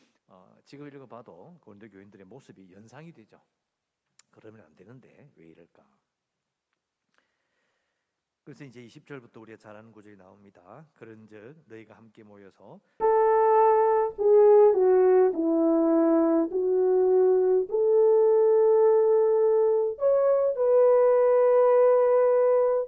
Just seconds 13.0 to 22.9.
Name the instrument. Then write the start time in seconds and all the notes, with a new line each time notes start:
horn
13.00 A4
14.18 G#4
14.73 F#4
15.33 E4
16.51 F#4
17.69 A4
19.98 C#5
20.56 B4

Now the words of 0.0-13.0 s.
어, 지금 읽어봐도 고린도 교인들의 모습이 연상이 되죠. 그러면 안 되는데 왜 이럴까? 그래서 이제 20절부터 우리가 잘 아는 구절이 나옵니다. 그런즉 너희가 함께 모여서